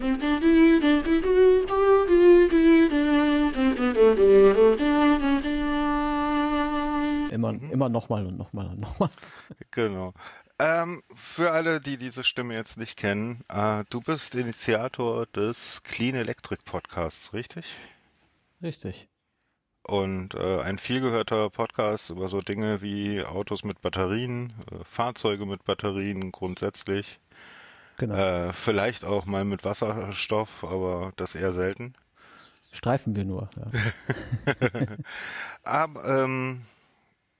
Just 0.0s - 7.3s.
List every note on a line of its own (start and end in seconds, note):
0.00 0.20 C4
0.20 0.41 D4
0.41 0.81 E4
0.81 1.02 D4
1.05 1.22 E4
1.22 1.64 F#4
1.69 2.07 G4
2.07 2.49 F4
2.51 2.89 E4
2.89 3.52 D4
3.54 3.75 C4
3.77 3.95 B3
3.95 4.16 A3
4.16 4.55 G3
4.55 4.75 A3
4.79 5.20 D4
5.20 5.40 C#4
5.43 7.30 D4